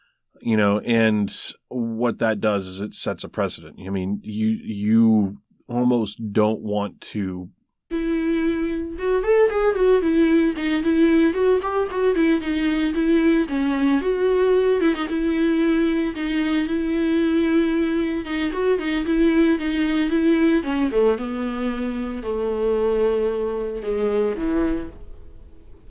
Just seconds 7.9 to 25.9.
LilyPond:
\new Staff \with { instrumentName = "viola" } { \time 4/4 \tempo 4 = 113 e'2 fis'8 a'8 gis'8 fis'8 | e'4 dis'8 e'4 fis'8 g'8 fis'8 | e'8 dis'4 e'4 cis'4 fis'8~ | fis'4 e'16 dis'16 e'2 dis'8~ |
dis'8 e'2. dis'8 | fis'8 dis'8 e'4 dis'4 e'4 | cis'8 a8 b2 a4~ | a2 gis4 e4 | }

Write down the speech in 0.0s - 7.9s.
you know. And what that does is it sets a precedent. I mean, you you almost don't want to